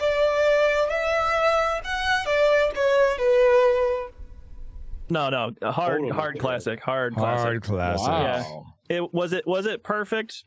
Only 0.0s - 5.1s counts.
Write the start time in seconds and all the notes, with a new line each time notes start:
0.00 D5
0.89 E5
1.84 F#5
2.25 D5
2.75 C#5
3.18 B4